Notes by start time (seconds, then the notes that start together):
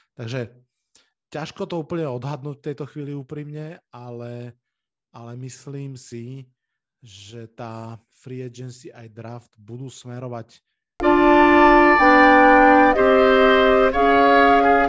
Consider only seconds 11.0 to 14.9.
11.00 D4 F4 D5 A5
11.98 B3 D4 G5
12.93 C4 G4 C5 D#5
13.92 C#4 G#4 C#5 F5
14.63 G#4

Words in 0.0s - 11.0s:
Takže ťažko to úplne odhadnúť v tejto chvíli úprimne, ale, ale myslím si, že tá free agency aj draft budú smerovať